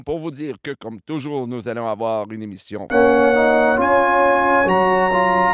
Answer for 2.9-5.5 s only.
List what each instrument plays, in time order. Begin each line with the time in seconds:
2.90 tuba A#3, trombone C#4, horn C#5, trumpet F#5
3.34 trombone D#4
3.76 tuba C#4, trombone F4, trumpet G#5
4.65 tuba F#3, trombone F#4, trumpet A#5
5.12 trombone F4